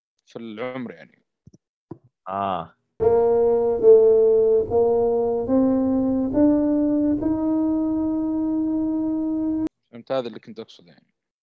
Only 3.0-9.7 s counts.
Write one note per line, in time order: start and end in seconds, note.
3.00 3.81 A#3
3.81 4.64 A3
4.70 5.47 A#3
5.47 6.30 C4
6.33 7.17 D4
7.21 9.67 D#4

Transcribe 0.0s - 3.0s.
في العمر يعني. آه.